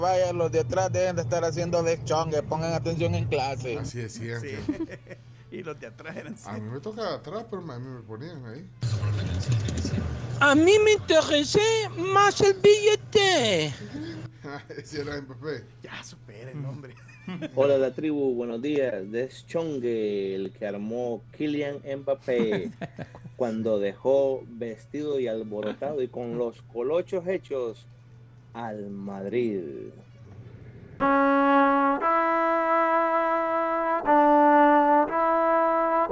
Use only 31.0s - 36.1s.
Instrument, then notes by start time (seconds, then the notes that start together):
trombone
31.00 C#4
32.00 E4
34.06 D4
35.08 E4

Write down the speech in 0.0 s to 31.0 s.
vayan los de atrás, dejen de estar haciendo deschongue, pongan atención en clase. Así es cierto. y los de atrás eran A mí me toca atrás, pero a mí me ponían ahí. A mí me interesé más el billete. Ese era Mbappé. Ya, supera el nombre. Hola la tribu, buenos días. Deschongue, el que armó Kylian Mbappé cuando dejó vestido y alborotado y con los colochos hechos al Madrid.